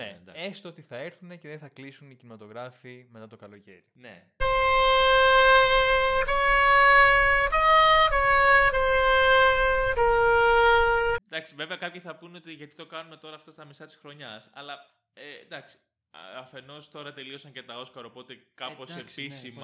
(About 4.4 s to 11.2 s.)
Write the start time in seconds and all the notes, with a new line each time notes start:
4.40 C5
6.26 C#5
7.51 D#5
8.10 C#5
8.72 C5
9.96 A#4